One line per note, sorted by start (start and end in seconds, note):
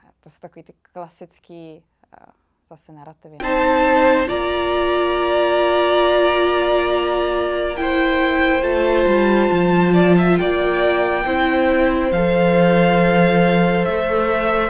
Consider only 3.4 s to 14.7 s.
3.40 4.27 C4
3.40 4.27 D#4
3.40 4.28 C5
3.40 4.29 A5
4.27 8.61 A#3
4.27 7.75 F4
4.27 7.76 D5
4.27 7.76 A#5
7.76 8.62 E4
7.76 9.93 C5
7.76 8.62 G5
8.61 9.05 A3
8.61 11.23 F4
8.61 10.36 A5
9.06 9.50 G3
9.51 10.38 F3
9.93 10.15 D5
10.17 10.39 E5
10.37 11.24 A#3
10.37 11.26 D5
10.37 12.11 G5
11.24 12.11 C4
11.24 12.12 E4
11.24 14.69 C5
12.11 13.85 F3
12.11 14.69 A4
12.11 13.85 F5
13.85 14.69 A3
13.85 14.69 E5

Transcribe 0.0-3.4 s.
to jsou takový ty klasický uh, zase narrativy.